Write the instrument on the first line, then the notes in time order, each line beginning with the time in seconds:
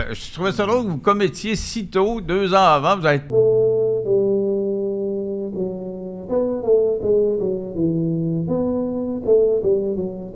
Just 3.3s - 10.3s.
tuba
3.30 A3
4.04 G3
5.54 F#3
6.29 B3
6.63 A3
7.02 G#3
7.39 F#3
7.74 E3
8.48 B3
9.25 A3
9.62 G3
9.96 F#3